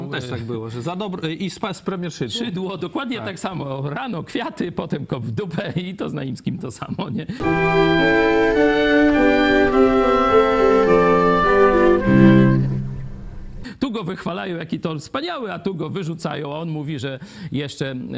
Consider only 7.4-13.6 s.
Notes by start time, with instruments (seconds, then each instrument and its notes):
7.40 tuba E3, cello E4, viola G4, oboe G5
7.98 tuba C#4, viola A4
8.54 cello D4, tuba D4, oboe F#5
9.13 tuba B3, viola G4, oboe G5
9.71 cello C4, tuba C4, oboe E5
10.01 tuba B3
10.28 tuba A3, viola A4
10.58 tuba G3
10.85 tuba F3, oboe D5
11.43 tuba G3, cello B3, viola G4
11.72 viola F4
11.99 cello G3, oboe C5
12.05 tuba C3, viola E4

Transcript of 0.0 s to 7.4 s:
Tam też e, tak było, że za dobro... I z, z premier Szydło. Szydło, dokładnie tak. samo. Rano kwiaty, potem kop w dupę i to z Naimskim to samo, nie?